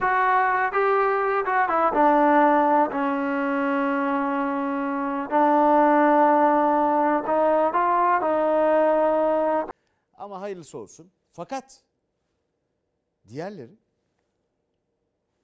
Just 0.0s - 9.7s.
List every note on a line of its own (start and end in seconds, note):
0.00 0.72 F#4
0.72 1.45 G4
1.45 1.68 F#4
1.68 1.92 E4
1.93 2.90 D4
2.91 5.30 C#4
5.30 7.23 D4
7.26 7.73 D#4
7.73 8.21 F4
8.21 9.66 D#4